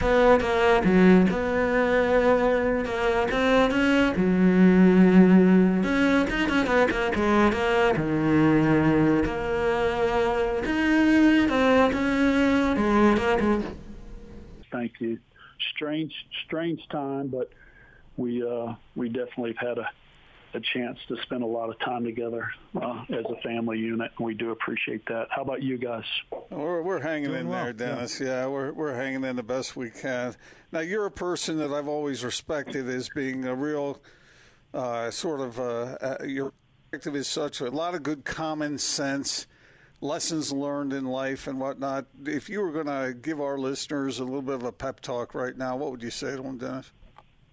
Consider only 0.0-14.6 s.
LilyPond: \new Staff \with { instrumentName = "cello" } { \time 4/4 \tempo 4 = 141 b4 ais4 fis4 b4~ | b2~ b8. ais4 c'16~ | c'8. cis'4 fis2~ fis16~ | fis4.~ fis16 cis'4 dis'8 cis'8 b16~ |
b16 ais8 gis4 ais4 dis4~ dis16~ | dis4.~ dis16 ais2~ ais16~ | ais4 dis'2 c'4 | cis'2 gis4 ais8 gis8 | }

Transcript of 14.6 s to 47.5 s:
Thank you. Strange, strange time, but we uh, we definitely have had a a chance to spend a lot of time together uh, as a family unit. And we do appreciate that. How about you guys? We're, we're hanging Doing in well. there, Dennis. Yeah. yeah, we're, we're hanging in the best we can. Now, you're a person that I've always respected as being a real uh, sort of, uh, uh your perspective is such a lot of good common sense lessons learned in life and whatnot. If you were going to give our listeners a little bit of a pep talk right now, what would you say to them, Dennis?